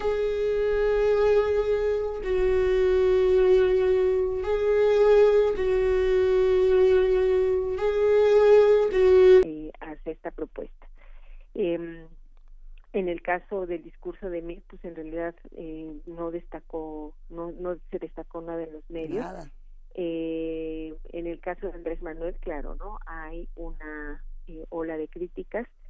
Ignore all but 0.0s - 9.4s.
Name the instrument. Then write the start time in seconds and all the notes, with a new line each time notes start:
viola
0.00 G#4
2.23 F#4
4.43 G#4
5.56 F#4
7.78 G#4
8.91 F#4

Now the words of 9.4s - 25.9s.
hace esta propuesta. Em, en el caso del discurso de Mir, pues en realidad no destacó, no, no se destacó nada en los medios. Eh, en el caso de Andrés Manuel, claro, ¿no? Hay una eh, ola de críticas